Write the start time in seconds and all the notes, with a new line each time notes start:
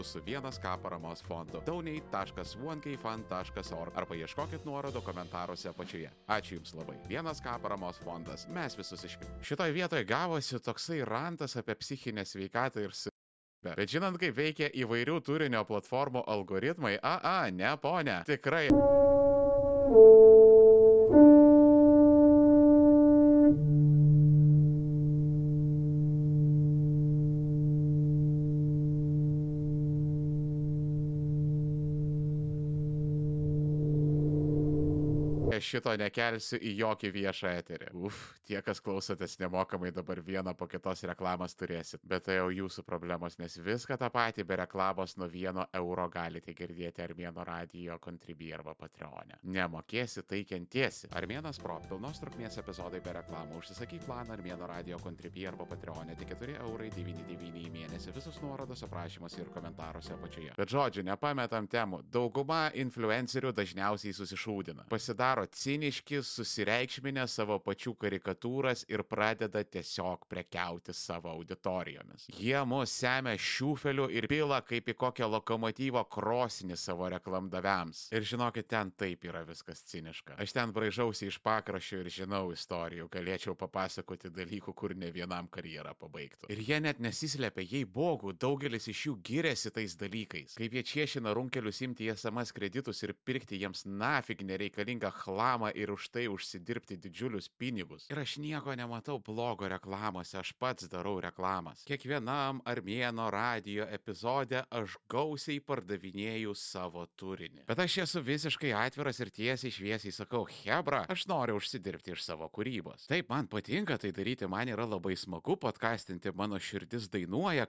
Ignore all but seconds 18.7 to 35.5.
18.70 C#4
19.90 A3
21.12 D4
23.49 D3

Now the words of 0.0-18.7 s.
su vienas ką paramos fondu. Dauniai.1kfan.org arba ieškokit nuorodų komentarų komentaruose apačioje. Ačiū Jums labai. Vienas ką paramos fondas. Mes visus išpildėme. Šitoje vietoje gavosi toksai rantas apie psichinę sveikatą ir Bet žinant, kaip veikia įvairių turinio platformų algoritmai, a, a, ne, ponia, tikrai